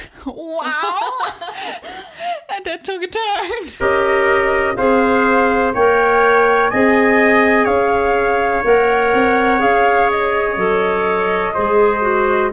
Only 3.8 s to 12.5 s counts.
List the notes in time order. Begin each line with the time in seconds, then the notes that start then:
3.80 C#4 G4 A#4 D#5
4.76 C4 G#4 C5 F5
5.74 A#3 A#4 C#5 G5
6.69 C4 G#4 D#5 G#5
7.64 C#4 C#5 F5
8.63 A#3 A#4 F#5
9.13 C4
9.59 C#4 G#4 F5
10.10 D#5
10.56 F#3 A4
11.54 G#3 G#4 C5
12.01 F#4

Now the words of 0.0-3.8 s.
Wow! Der took a turn.